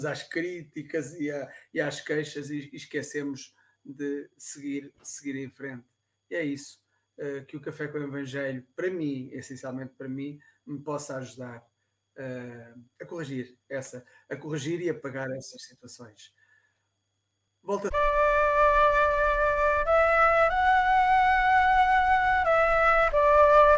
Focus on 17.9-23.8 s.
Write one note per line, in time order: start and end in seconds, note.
17.92 19.85 D5
19.85 20.49 E5
20.49 22.44 F#5
22.44 23.10 E5
23.12 23.77 D5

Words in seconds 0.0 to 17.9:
às críticas e, a, e às queixas e, e, esquecemos de seguir, seguir em frente. E é isso eh, que o Café com o Evangelho, para mim, essencialmente para mim, me possa ajudar uh, a corrigir essa, a corrigir e a pagar essas situações. Volta